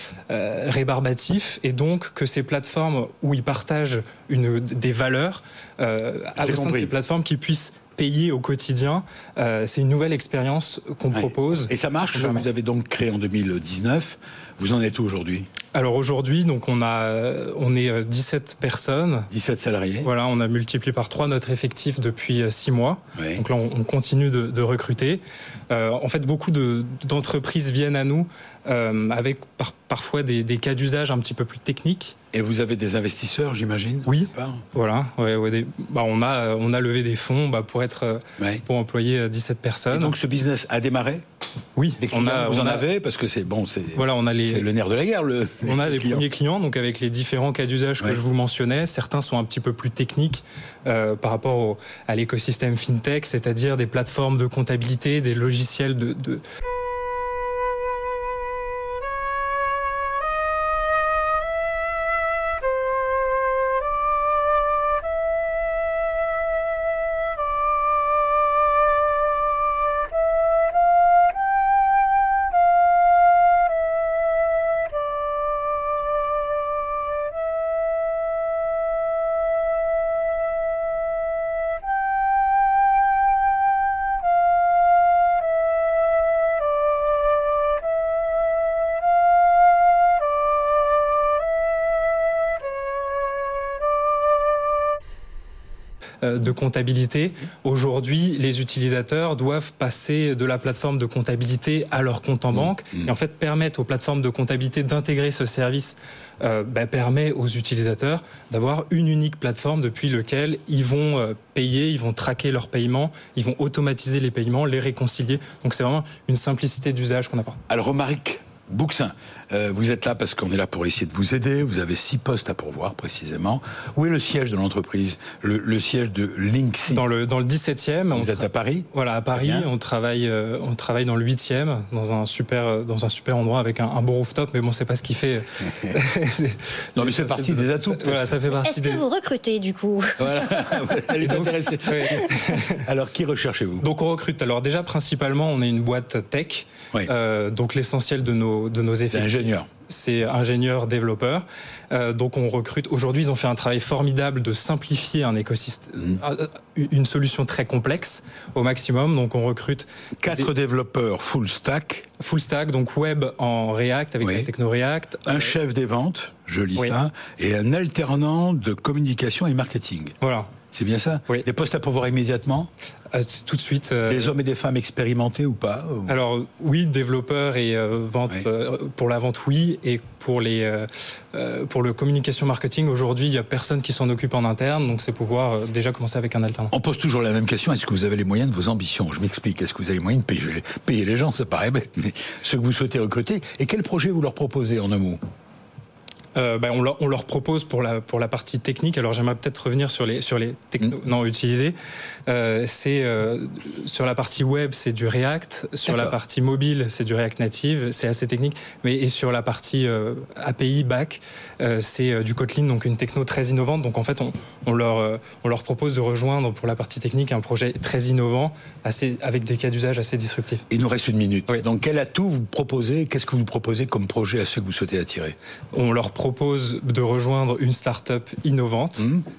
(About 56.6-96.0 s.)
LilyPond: \new Staff \with { instrumentName = "flute" } { \time 4/4 \tempo 4 = 50 b'2 cis''4 dis''4 | e''4 c''4 d''4 e''4~ | e''4 d''2~ d''16 e''8 f''16~ | f''16 g''4 f''4 e''4 d''8.~ |
d''4~ d''16 e''2~ e''8.~ | e''4 g''2 f''4 | e''4 d''4 e''4 f''4 | d''4 e''4 cis''4 d''4 | }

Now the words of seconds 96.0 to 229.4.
euh, de comptabilité. Aujourd'hui, les utilisateurs doivent passer de la plateforme de comptabilité à leur compte en mmh. banque mmh. et en fait permettre aux plateformes de comptabilité d'intégrer ce service euh, bah, permet aux utilisateurs d'avoir une unique plateforme depuis lequel ils vont euh, payer, ils vont traquer leurs paiements, ils vont automatiser les paiements, les réconcilier. Donc c'est vraiment une simplicité d'usage qu'on apporte. Alors Bouxin, euh, vous êtes là parce qu'on est là pour essayer de vous aider. Vous avez six postes à pourvoir précisément. Où est le siège de l'entreprise le, siège de Linksy Dans le dans le 17e. Vous êtes à Paris? Voilà, à Paris. On travaille euh, on travaille dans le 8e, dans un super euh, dans un super endroit avec un, un bon rooftop. Mais bon, c'est pas ce qui fait. non, mais c'est partie des atouts. Voilà, ça fait partie. Est-ce que vous recrutez du coup? Voilà, elle est intéressée. Alors, qui recherchez-vous? Donc, on recrute. Alors déjà, principalement, on est une boîte tech. donc l'essentiel de nos de nos effets. Ingénieur c'est ingénieur développeur. Euh, donc on recrute. Aujourd'hui, ils ont fait un travail formidable de simplifier un écosystème, mmh. euh, une solution très complexe au maximum. Donc on recrute quatre développeurs full stack. Full stack, donc web en React avec la techno React. Un euh, chef des ventes, je lis ça, et un alternant de communication et marketing. Voilà. C'est bien ça oui. Des postes à pourvoir immédiatement euh, Tout de suite. Euh, des hommes et des femmes expérimentés ou pas Alors oui, développeurs et euh, vente pour la vente oui. Et pour les pour le communication marketing aujourd'hui il y a personne qui s'en occupe en interne. Donc c'est pouvoir déjà commencer avec un alternant. On pose toujours la même question. Est-ce que vous avez les moyens de vos ambitions? Je m'explique. Est-ce que vous avez les moyens de payer, payer les gens? Ça paraît bête mais ceux que vous souhaitez recruter et quel projet vous leur proposez en un mot? Euh, ben, on, leur, on, leur, propose pour la, pour la partie technique, alors j'aimerais peut-être revenir sur les, sur les technos mm. non utilisés, euh, c'est euh, sur la partie web c'est du React, sur la partie mobile c'est du React Native, c'est assez technique, mais et sur la partie API back c'est du Kotlin, donc une techno très innovante, donc en fait on, on, leur, on leur propose de rejoindre pour la partie technique un projet très innovant, assez, avec des cas d'usage assez disruptifs. Il nous reste une minute, donc quel atout vous proposez, qu'est-ce que vous proposez comme projet à ceux que vous souhaitez attirer? On leur propose de rejoindre une start-up innovante mmh.